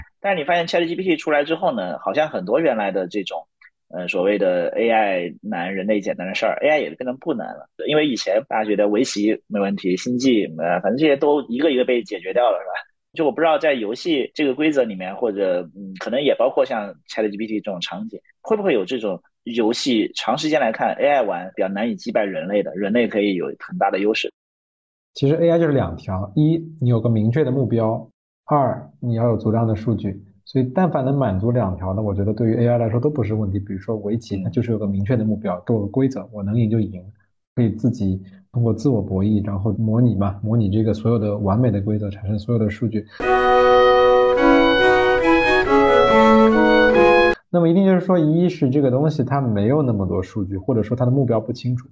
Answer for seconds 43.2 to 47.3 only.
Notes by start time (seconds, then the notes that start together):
43.20 B3 F#4 B4 D#5
44.36 C#4 E4 F#5
44.77 D#4 F#4
45.20 E4 G#5
45.43 D#4 F#4
45.65 C#4 G#4 C#5 E5
45.86 B3
46.07 A3 A4
46.50 D#4 B4 F#5
46.91 G#3 F4 G#5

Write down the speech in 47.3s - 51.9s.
那么一定就是说，一是这个东西它没有那么多数据，或者说它的目标不清楚。